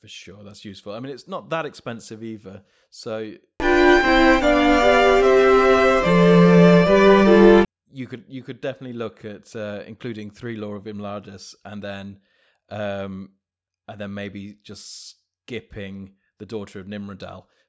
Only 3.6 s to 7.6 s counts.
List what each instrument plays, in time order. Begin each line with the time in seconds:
3.60 cello D4, viola F4, violin B4 G5
4.01 cello C4, viola E4, violin C5
4.41 cello B3, viola D4, violin D5 F5
4.81 viola G4
5.19 cello C4, violin C5 E5
6.02 cello F3, viola A4, violin D5
6.86 cello G3, viola G4, violin B4
7.25 viola F4, violin A4